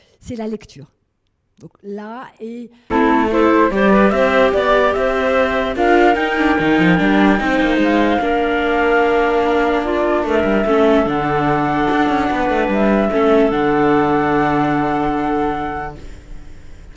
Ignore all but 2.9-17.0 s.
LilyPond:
<<
  \new Staff \with { instrumentName = "flute" } { \time 4/4 \tempo 4 = 147 a'4 c''4 d''4 e''4 | d''4 e''2 f''4 | g''1 | f''1~ |
f''4 d''4 e''2 | fis''1 | e''2 fis''2~ | fis''1 | }
  \new Staff \with { instrumentName = "clarinet" } { \time 4/4 e'4 a'4 c''8 b'8 c''4 | d''4 c''2 ais'4~ | ais'2. c''4~ | c''4 ais'2.~ |
ais'4 f'4 ais'4 a'4~ | a'2. b'4~ | b'4 a'2.~ | a'1 | }
  \new Staff \with { instrumentName = "viola" } { \time 4/4 c'4 e'4 g'2~ | g'2. f'4 | dis'8 d'8 dis'4 d'4 dis'4~ | dis'4 d'2.~ |
d'2. cis'4 | d'1~ | d'4 cis'4 d'2~ | d'1 | }
  \new Staff \with { instrumentName = "cello" } { \time 4/4 a2 g4 c'4 | b4 c'2 d'4 | dis'4 dis8 f8 g4 c'8 ais8 | gis4 ais2.~ |
ais2 a8 g8 a4 | d2 d'8 cis'8 b8 a8 | g4 a4 d2~ | d1 | }
>>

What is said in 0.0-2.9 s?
c'est la lecture. Donc là, et